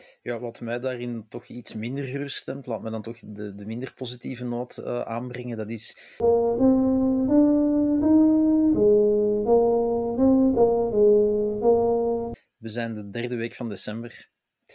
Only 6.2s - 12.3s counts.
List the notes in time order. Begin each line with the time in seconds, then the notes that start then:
6.20 A#3
6.58 C4
7.28 D4
8.01 D#4
8.74 G#3
9.45 A#3
10.17 C4
10.56 A#3
10.91 G#3
11.61 A#3